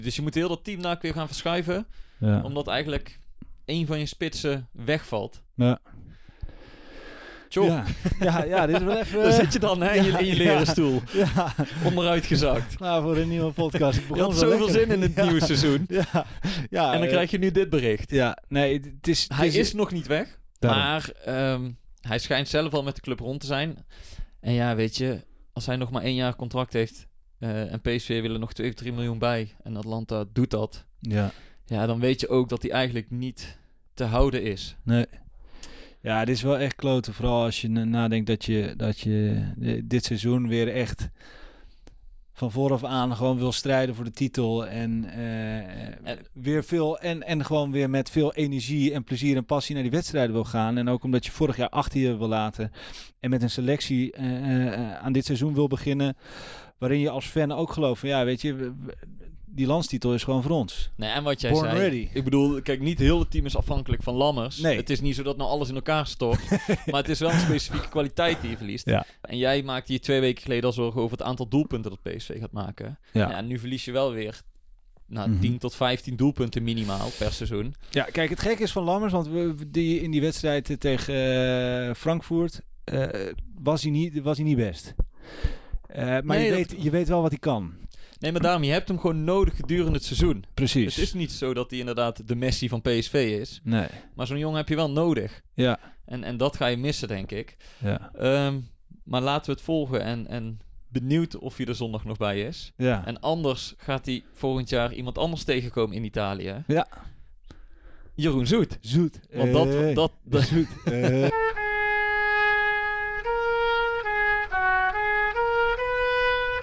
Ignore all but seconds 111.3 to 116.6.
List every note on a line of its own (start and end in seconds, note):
111.30 111.51 A4
111.55 113.24 G#4
113.24 114.03 A#4
114.03 114.46 G#4
114.51 114.93 F#4
114.93 115.34 G#4
115.34 115.76 A#4
115.77 116.61 B4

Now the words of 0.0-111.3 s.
Dus je moet heel dat team daar weer gaan verschuiven. ja. Omdat eigenlijk één van je spitsen wegvalt. Ja. Tjoh, Ja. ja, ja, dit is wel even... daar zit je dan hè, in, je, in je Ja, leren ja. stoel. Ja, Onderuit gezakt. klaar voor een nieuwe podcast. Ik Je had zo zoveel lekker. zin in het nieuwe seizoen. Ja, ja. En dan eh, krijg je nu dit bericht. Ja, nee, het is... Hij is nog niet weg. Daarom. Maar ehm, hij schijnt zelf al met de club rond te zijn. En ja, weet je, als hij nog maar één jaar contract heeft... eh, en PSV willen nog 2 of 3 miljoen bij... en Atlanta doet dat... Ja, ja, dan weet je ook dat hij eigenlijk niet te houden is. nee. Ja, dit is wel echt kloten. Vooral als je na- nadenkt dat je, dat je dit seizoen weer echt van vooraf aan gewoon wil strijden voor de titel. En, eh, En- weer veel en, en gewoon weer met veel energie en plezier en passie naar die wedstrijden wil gaan. En ook omdat je vorig jaar achter je wil laten. En met een selectie eh, eh, aan dit seizoen wil beginnen. Waarin je als fan ook gelooft van ja, weet je, die landstitel is gewoon voor ons. Nee, en wat jij Born zei... ready. Ik bedoel, kijk, niet heel het team is afhankelijk van Lammers. Nee. Het is niet zo dat nou alles in elkaar stort. maar het is wel een specifieke kwaliteit die je verliest. Ja. En jij maakte je twee weken geleden al zorgen over het aantal doelpunten dat PSV gaat maken. Ja. Ja, nu verlies je wel weer nou, Mhm. 10 tot 15 doelpunten minimaal per seizoen. Ja, kijk, het gekke is van Lammers, want we, die, in die wedstrijd eh, tegen eh, Frankfurt eh, was, hij niet, was hij niet best. Eh, maar Nee, je, dat- weet, je weet wel wat hij kan. Nee, maar daarom, je hebt hem gewoon nodig gedurende het seizoen. Precies. Het is niet zo dat hij inderdaad de Messi van PSV is. Nee. Maar zo'n jongen heb je wel nodig. Ja. En, en dat ga je missen, denk ik. Ja. Ehm, maar laten we het volgen en, en benieuwd of hij er zondag nog bij is. Ja. En anders gaat hij volgend jaar iemand anders tegenkomen in Italië. Ja. Jeroen Zoet. Zoet. Want dat, dat, dat, Zoet.